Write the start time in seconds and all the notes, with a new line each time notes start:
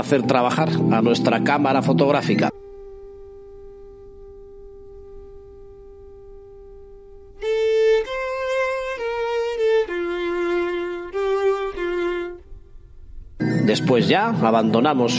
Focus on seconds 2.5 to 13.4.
2.50 G4
7.42 A4
8.06 C5
8.98 A#4
9.57 A4
9.88 F4
11.11 G4
11.76 F4